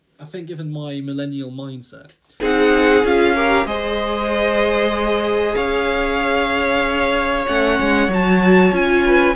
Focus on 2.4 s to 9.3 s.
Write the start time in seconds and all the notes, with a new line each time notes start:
2.40 C4 D#4 G#4 F#5
3.03 C#4 F4 F5
3.35 G4 A#4
3.65 G#3 G#4 C5 D#5
5.55 C#4 C#5 F5
7.46 A3 C#4 F#5
7.80 G#3
8.08 F#3 F#4 A5
8.72 C#4 F4 G#5
9.05 B4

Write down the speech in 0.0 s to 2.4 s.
I think given my millennial mindset,